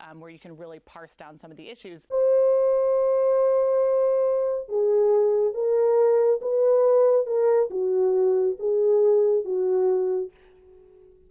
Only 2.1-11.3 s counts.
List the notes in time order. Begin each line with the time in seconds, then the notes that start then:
2.10 C5
4.68 G#4
5.54 A#4
6.41 B4
7.26 A#4
7.70 F#4
8.59 G#4
9.44 F#4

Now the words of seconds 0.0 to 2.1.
um, where you can really parse down some of the issues.